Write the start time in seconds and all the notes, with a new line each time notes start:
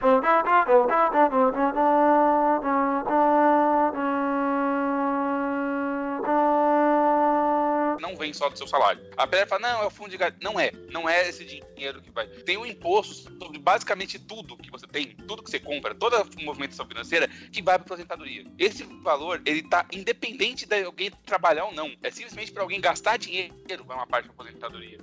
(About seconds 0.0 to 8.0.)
0.01 C4
0.22 E4
0.45 F4
0.66 B3
0.89 E4
1.12 D4
1.30 C4
1.53 C#4
1.74 D4
2.61 C#4
3.09 D4
3.93 C#4
6.25 D4